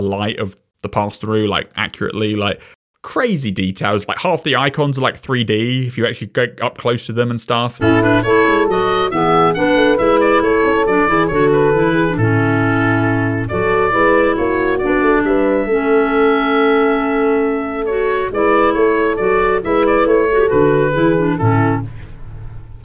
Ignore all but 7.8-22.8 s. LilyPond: <<
  \new Staff \with { instrumentName = "oboe" } { \time 4/4 \tempo 4 = 137 a'8 b'8 cis''4 dis''4 e''4 | fis''4 e''8 d''8 cis''4 d''4 | cis''8 b'4. a'2~ | a'4 d''2 cis''4 |
d''4 e''2.~ | e''2. cis''4 | d''4 cis''4 d''4 e''8 d''8 | cis''4 b'2 a'4 | }
  \new Staff \with { instrumentName = "horn" } { \time 4/4 e'4 a'2 gis'4 | b'2 a'4. gis'8 | a'4. gis'8 e'2~ | e'4 a'4 b'4 fis'4~ |
fis'4 b'4 a'2~ | a'1 | b'4 a'2 b'4~ | b'8 a'4. gis'4 e'4 | }
  \new Staff \with { instrumentName = "clarinet" } { \time 4/4 cis'8 d'8 e'4 fis'4 b4 | d'4 e'2 d'8 e'8 | fis'4 e'8. d'16 cis'2~ | cis'4 fis'4 e'2 |
d'2 cis'2~ | cis'2. fis'4 | e'2 fis'4 e'4~ | e'8 fis'16 g'16 fis'4 e'8 d'8 cis'4 | }
  \new Staff \with { instrumentName = "tuba" } { \time 4/4 a,4 a8 gis8 fis4 e4 | b8 a8 gis4 a8 cis'8 fis8 e8 | d4 e4 a,2~ | a,4 fis4 gis4 ais4 |
b8 a8 g4 a2~ | a1 | gis4 a4 fis4 gis4 | a4 d4 e4 a,4 | }
>>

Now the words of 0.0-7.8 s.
light of the pass through like accurately. Like crazy details. Like half the icons are like 3D if you actually go up close to them and stuff.